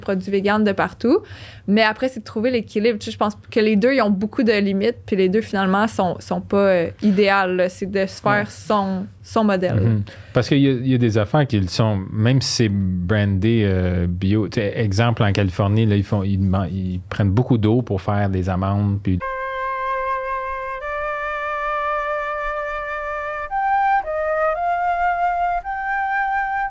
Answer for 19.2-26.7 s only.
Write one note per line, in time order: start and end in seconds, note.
19.20 20.80 C5
20.80 23.48 D5
23.49 24.02 G5
24.03 24.54 D#5
24.54 25.61 F5
25.63 26.70 G5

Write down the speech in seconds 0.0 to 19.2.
de produits véganes de partout. Mais après, c'est de trouver l'équilibre. Tu sais, je pense que les deux, ils ont beaucoup de limites, puis les deux, finalement, sont, sont pas euh, idéales. C'est de se faire son, son modèle. Mhm. Parce qu'il y, y a des affaires qui sont, même si c'est brandé euh, bio. Exemple, en Californie, là, ils, font, ils, prennent beaucoup d'eau pour faire des amandes, puis